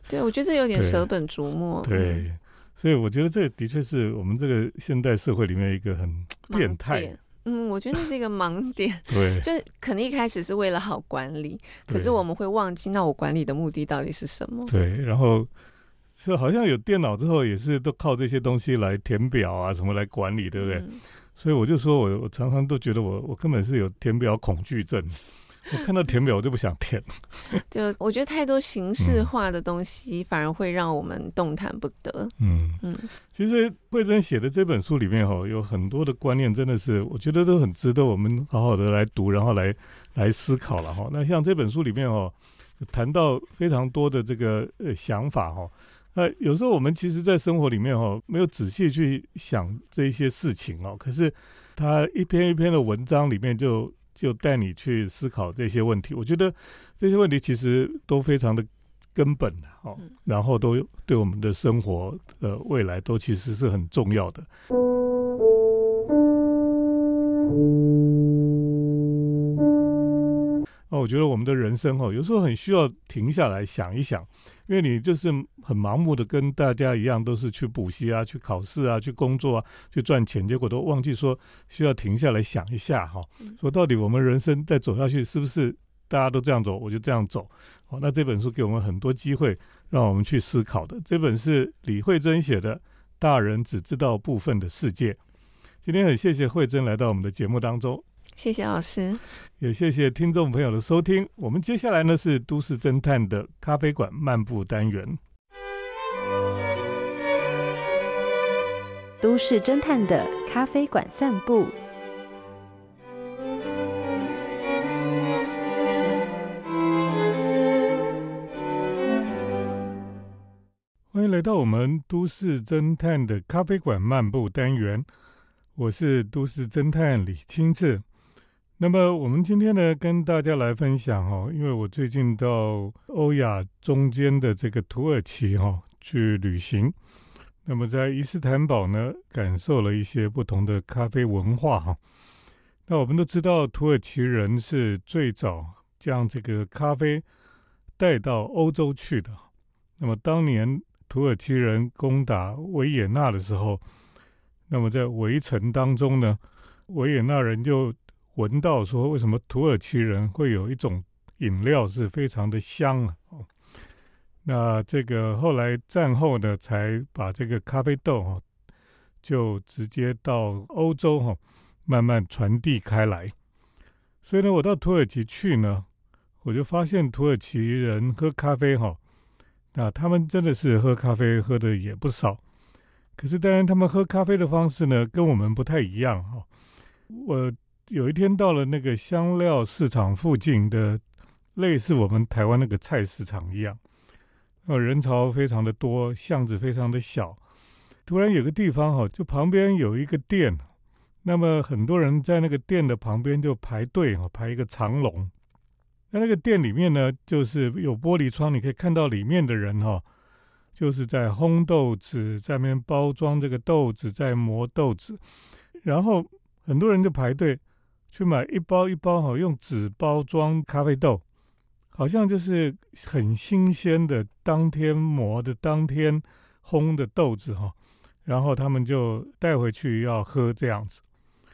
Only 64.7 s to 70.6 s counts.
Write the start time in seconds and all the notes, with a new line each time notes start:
64.70 B3
65.38 A3
66.09 D4
67.49 D3
69.57 D4